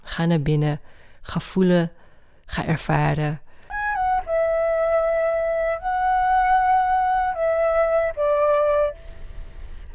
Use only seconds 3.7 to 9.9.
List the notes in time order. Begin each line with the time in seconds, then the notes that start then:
3.70 G#5
3.95 F#5
4.26 E5
5.78 F#5
7.34 E5
8.16 D5